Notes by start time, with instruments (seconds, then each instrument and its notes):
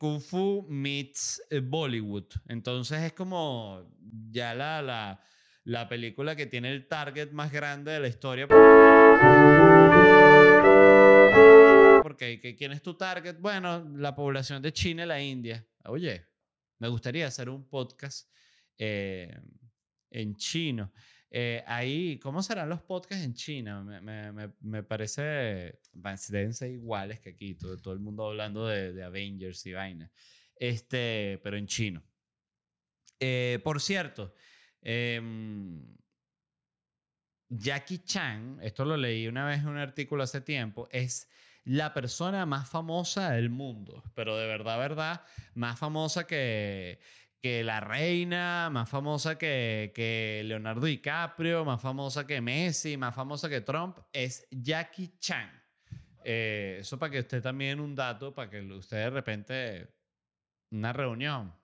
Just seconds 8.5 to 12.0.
8.50 tuba A3, trombone C#4, horn E4, trumpet A4
9.19 tuba D3, trombone D4, horn F#4
9.55 tuba E3, horn G4
9.90 tuba F#3, horn A4, trumpet D5
10.61 tuba G3, horn B4, trumpet E5
11.32 tuba A3, trombone C#4, horn A4
11.67 horn G4